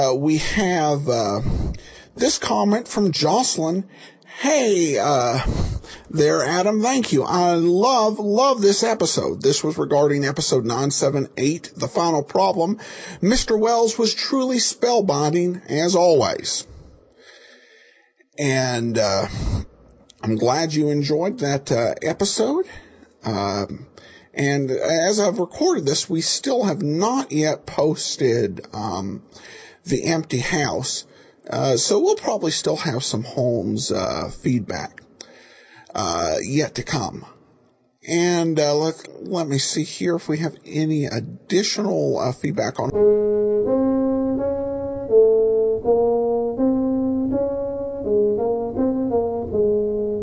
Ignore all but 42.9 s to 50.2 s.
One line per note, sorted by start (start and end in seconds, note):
42.92 43.65 G#3
43.65 44.37 C4
44.37 45.09 C#4
45.09 45.82 A3
45.84 46.57 A#3
46.57 47.30 C4
47.31 48.04 C#4
48.04 48.37 G#3
48.37 48.74 A#3
48.77 49.10 C4
49.10 49.47 A#3
49.52 50.22 G#3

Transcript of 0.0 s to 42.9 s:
we have this comment from Jocelyn. Hey, uh, there, Adam. Thank you. I love, love this episode. This was regarding episode 978, The Final Problem. Mr. Welles was truly spellbinding as always. And, uh, I'm glad you enjoyed that, uh, episode. Um, and as I've recorded this, we still have not yet posted, um, the empty house. Uh, so we'll probably still have some Holmes uh, feedback uh, yet to come. And uh, let let me see here if we have any additional uh, feedback on